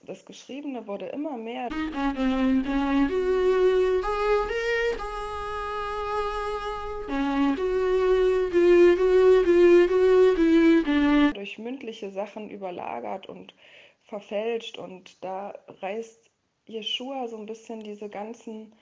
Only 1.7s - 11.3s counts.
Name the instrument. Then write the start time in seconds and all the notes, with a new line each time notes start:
viola
1.70 D#4
1.93 C#4
2.15 C4
2.65 C#4
3.09 F#4
4.02 G#4
4.49 A#4
4.98 G#4
7.08 C#4
7.57 F#4
8.52 F4
8.97 F#4
9.45 F4
9.88 F#4
10.36 E4
10.85 D4